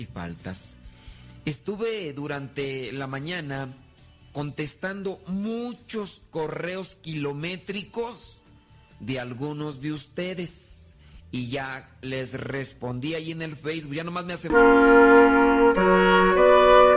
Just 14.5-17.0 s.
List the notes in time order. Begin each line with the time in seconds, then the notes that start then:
14.50 A#3 C#4 F4 A#4
15.75 F#3 F#4 A#4 C#5
16.35 B3 B4 D5